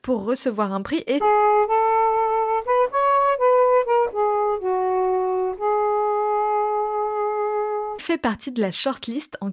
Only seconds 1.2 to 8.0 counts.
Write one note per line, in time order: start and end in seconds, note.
1.20 1.66 G#4
1.66 2.63 A4
2.65 2.89 B4
2.90 3.37 C#5
3.37 3.85 B4
3.85 4.09 A#4
4.12 4.58 G#4
4.58 5.55 F#4
5.57 7.99 G#4